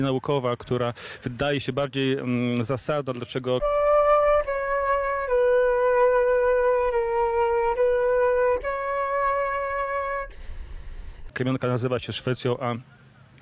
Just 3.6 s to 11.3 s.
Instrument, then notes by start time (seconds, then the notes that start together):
flute
3.60 D5
4.44 C#5
5.27 B4
6.91 A#4
7.75 B4
8.62 C#5